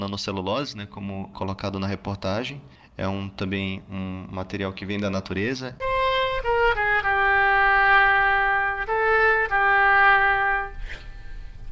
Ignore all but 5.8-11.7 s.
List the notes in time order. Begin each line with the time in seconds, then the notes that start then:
5.80 C5
6.44 A#4
6.75 G#4
7.02 G4
8.87 A4
9.50 G4